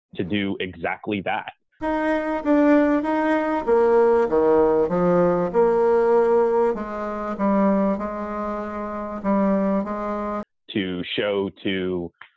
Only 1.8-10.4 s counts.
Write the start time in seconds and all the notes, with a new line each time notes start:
1.81 D#4
2.44 D4
3.02 D#4
3.66 A#3
4.28 D#3
4.88 F3
5.53 A#3
6.74 G#3
7.37 G3
7.97 G#3
9.22 G3
9.84 G#3